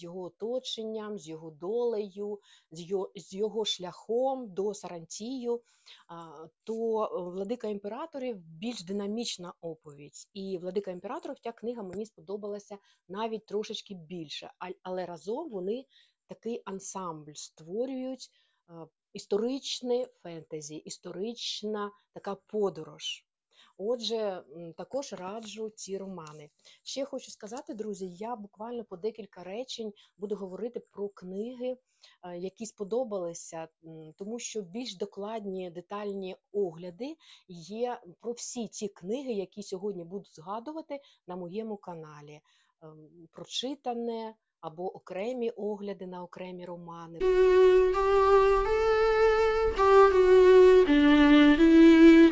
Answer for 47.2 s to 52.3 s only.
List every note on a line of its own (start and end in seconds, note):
47.20 47.93 F#4
47.93 48.65 G4
48.65 49.75 A4
49.77 50.11 G4
50.11 50.84 F#4
50.87 51.57 D4
51.57 52.31 E4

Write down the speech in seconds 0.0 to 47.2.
його оточенням, з його долею, з його, шляхом до Сарантію, то е, владика імператорів більш динамічна оповідь. І владика імператорів ця книга мені сподобалася навіть трошечки більше, але разом вони такий ансамбль створюють. Е, історичне фентезі, історична така подорож. Отже, також раджу ці романи. Ще хочу сказати, друзі, я буквально по декілька речень буду говорити про книги, е, які сподобалися, тому що більш докладні детальні огляди є про всі ці книги, які сьогодні буду згадувати на моєму каналі. Ем, прочитане або окремі огляди на окремі романи,